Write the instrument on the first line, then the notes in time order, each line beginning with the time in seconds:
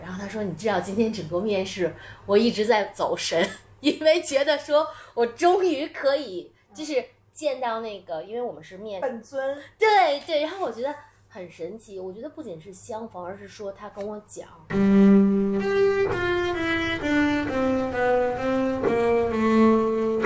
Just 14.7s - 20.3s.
double bass
14.70 G3
15.60 G4
16.11 F4
16.54 E4
17.01 D4
17.48 C4
17.92 B3
18.37 C4
18.87 A#3
19.31 A3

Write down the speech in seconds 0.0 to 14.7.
然后他说，你知道今天整个面试我一直在走神，因为觉得说我终于可以就是见到那个，因为我们是面本尊，对对，然后我觉得很神奇。我觉得不仅是相逢，而是说他跟我讲，